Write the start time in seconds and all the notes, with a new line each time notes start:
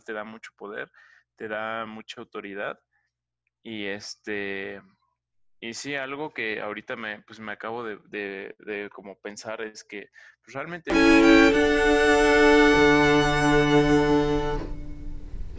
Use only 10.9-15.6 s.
10.90 C#4 E4 A4 G#5
11.22 G5
11.52 D4 F#5
12.75 D3